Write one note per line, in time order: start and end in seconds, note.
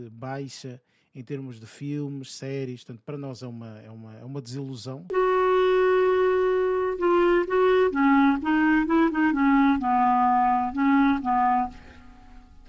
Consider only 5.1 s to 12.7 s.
5.10 6.97 F#4
6.98 7.45 F4
7.47 7.90 F#4
7.90 8.37 C#4
8.41 8.86 D#4
8.86 9.10 E4
9.11 9.32 D#4
9.32 9.78 C#4
9.78 10.72 B3
10.72 11.19 C#4
11.21 11.68 B3